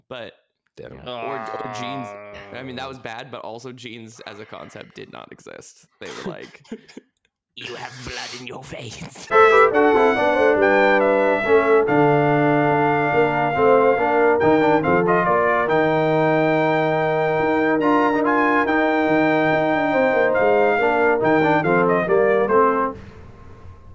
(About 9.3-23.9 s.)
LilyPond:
<<
  \new Staff \with { instrumentName = "trumpet" } { \time 4/4 \tempo 4 = 141 e''4 fis''2 g''4 | e''2 f''2~ | f''1 | g''4 f''8 dis''8 d''4 g''4~ |
g''1 | ais''4 gis''4 g''2~ | g''2 f''2 | g''4 f''8 dis''8 d''4 c''4 | }
  \new Staff \with { instrumentName = "horn" } { \time 4/4 c''8 b'8 a'4 d''8 c''8 b'4~ | b'4 a'2.~ | a'4 ais'4 c''4 ais'4~ | ais'4 a'4 ais'2~ |
ais'1~ | ais'1~ | ais'4 c''2 ais'4~ | ais'4 a'4 ais'4 a'4 | }
  \new Staff \with { instrumentName = "trombone" } { \time 4/4 a'8 g'8 fis'8 e'8 d'2~ | d'4 cis'4 d'2~ | d'2 c'4 d'4 | dis'8 d'8 c'8 f'4. dis'4~ |
dis'1 | f'8. dis'16 f'4 dis'2~ | dis'2. d'4 | dis'8 d'8 c'4 ais4 c'4 | }
  \new Staff \with { instrumentName = "tuba" } { \time 4/4 a4 d'8 c'8 b8 a8 g4~ | g4 a4 d2 | d'4 ais4 a4 ais4 | dis4 f4 ais4 dis4~ |
dis2. dis'4 | d'2 dis'4 dis4 | dis'8 d'8 c'8 ais8 gis4 ais4 | dis4 f4 g4 a4 | }
>>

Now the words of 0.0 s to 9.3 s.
But Damn. Yeah. Or- or jeans. I mean, that was bad. But also, jeans as a concept did not exist. They were like, you have blood in your veins.